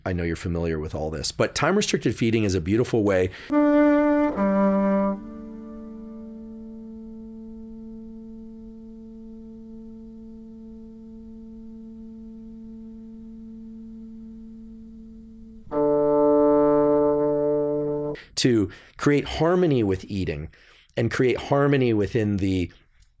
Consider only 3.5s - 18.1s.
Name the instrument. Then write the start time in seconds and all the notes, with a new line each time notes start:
bassoon
3.50 D4
4.36 G3
5.14 A3
15.71 D3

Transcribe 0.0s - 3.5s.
I know you're familiar with all this. But time restricted feeding is a beautiful way